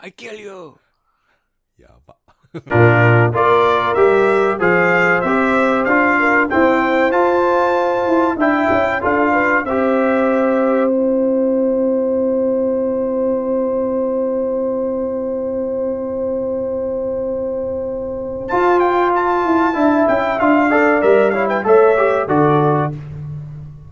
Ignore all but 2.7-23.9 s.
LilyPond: <<
  \new Staff \with { instrumentName = "trumpet" } { \time 4/4 \tempo 4 = 95 ais'4 d''4 e''4 f''4 | e''4 f''4 g''4 a''4~ | a''4 g''4 f''4 e''4~ | e''4 g''2.~ |
g''1~ | g''1~ | g''4 a''8 g''8 a''4. g''8 | f''4 e''8 f''16 g''16 e''4 d''4 | }
  \new Staff \with { instrumentName = "horn" } { \time 4/4 f'4 ais'2 c''4~ | c''4. ais'8 c''2~ | c''4 e''4 a'8 b'8 c''4~ | c''1~ |
c''1~ | c''1~ | c''2. e''4~ | e''8 d''4 cis''16 b'16 cis''4 a'4 | }
  \new Staff \with { instrumentName = "trombone" } { \time 4/4 d'4 f'4 g'4 gis'4 | g'4 f'4 c'4 f'4~ | f'4 e'4 f'4 g'4~ | g'4 e'2.~ |
e'1~ | e'1~ | e'4 f'2 e'4 | f'8 a'8 ais'8 e'8 a'8 g'8 fis'4 | }
  \new Staff \with { instrumentName = "tuba" } { \time 4/4 ais,4 ais4 g4 f4 | c'4 d'4 e'4 f'4~ | f'8 e'8 d'8 cis'8 d'4 c'4~ | c'1~ |
c'1~ | c'1~ | c'4 f'4. e'8 d'8 cis'8 | d'4 g4 a4 d4 | }
>>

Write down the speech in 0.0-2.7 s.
I kill you. や ば。